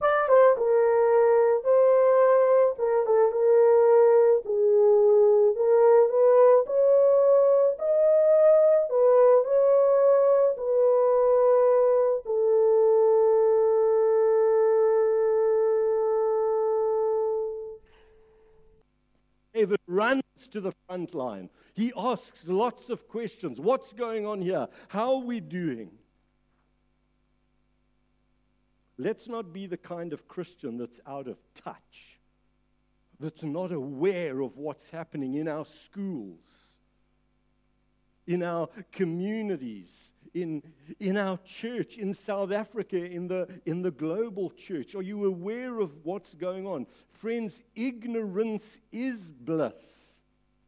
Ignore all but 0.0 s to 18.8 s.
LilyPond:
\new Staff \with { instrumentName = "horn" } { \time 4/4 \tempo 4 = 108 d''8 c''8 ais'2 c''4~ | c''4 ais'8 a'8 ais'2 | gis'2 ais'4 b'4 | cis''2 dis''2 |
b'4 cis''2 b'4~ | b'2 a'2~ | a'1~ | a'1 | }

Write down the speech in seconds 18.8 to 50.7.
David runs to the front line. He asks lots of questions. What's going on here? How are we doing? Let's not be the kind of Christian that's out of touch, that's not aware of what's happening in our schools, in our communities, in, in our church, in South Africa, in the, in the global church? Are you aware of what's going on? Friends, ignorance is bliss.